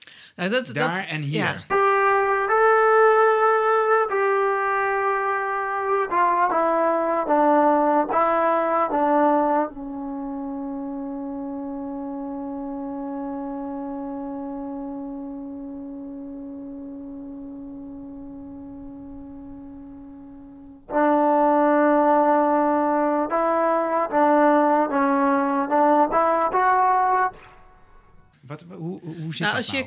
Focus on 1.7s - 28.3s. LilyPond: \new Staff \with { instrumentName = "trombone" } { \time 4/4 \tempo 4 = 75 g'4 a'2 g'4~ | g'4. f'8 e'4 d'4 | e'4 d'4 cis'2~ | cis'1~ |
cis'1~ | cis'1 | d'2. e'4 | d'4 cis'4 d'8 e'8 fis'4 | }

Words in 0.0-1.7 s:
nou, dat, Daar dat, en hier. ja.